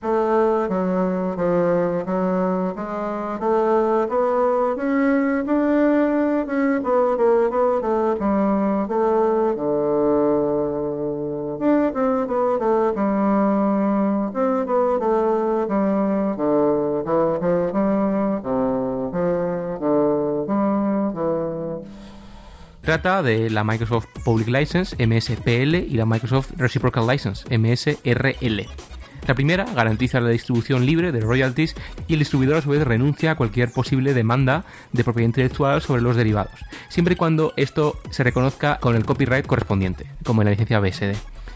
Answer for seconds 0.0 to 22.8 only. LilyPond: \new Staff \with { instrumentName = "bassoon" } { \time 4/4 \tempo 4 = 88 a4 fis4 f4 fis4 | gis4 a4 b4 cis'4 | d'4. cis'8 b8 ais8 b8 a8 | g4 a4 d2~ |
d4 d'8 c'8 b8 a8 g4~ | g4 c'8 b8 a4 g4 | d4 e8 f8 g4 c4 | f4 d4 g4 e4 | }